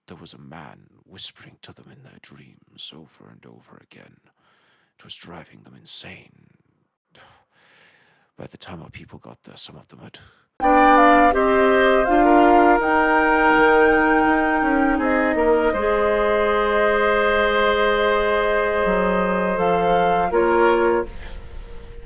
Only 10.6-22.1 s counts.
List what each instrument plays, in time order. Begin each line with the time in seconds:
10.60 bassoon B3, clarinet D4, oboe D5, flute G5
10.97 flute F5
11.31 bassoon C4, clarinet G4, oboe C5, flute D#5
12.05 bassoon D4, clarinet F4, flute F5
12.24 oboe A#4
12.78 bassoon D#4, clarinet D#4, flute G5
13.55 bassoon D#3
14.25 bassoon D#4
14.62 bassoon C#4
14.98 bassoon C4, oboe G#4, flute D#5
15.35 bassoon A#3, oboe A#4
15.72 bassoon G#3, clarinet G#4, oboe C5
18.85 bassoon F#3
19.55 bassoon F3, clarinet A4, flute F5
20.30 bassoon A#3, clarinet F4, oboe A#4, flute C#5